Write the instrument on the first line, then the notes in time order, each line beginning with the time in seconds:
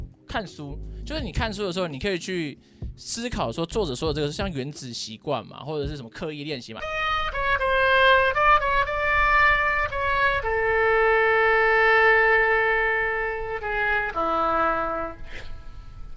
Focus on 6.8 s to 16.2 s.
oboe
6.80 D#5
7.32 C#5
7.59 C5
8.34 D5
8.59 C#5
8.85 D5
9.91 C#5
10.42 A4
13.61 G#4
14.14 E4